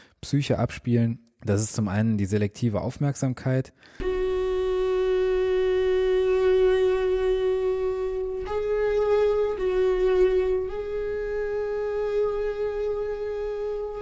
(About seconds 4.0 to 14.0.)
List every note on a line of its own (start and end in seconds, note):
4.00 8.44 F#4
8.46 9.57 G#4
9.57 10.68 F#4
10.69 14.01 G#4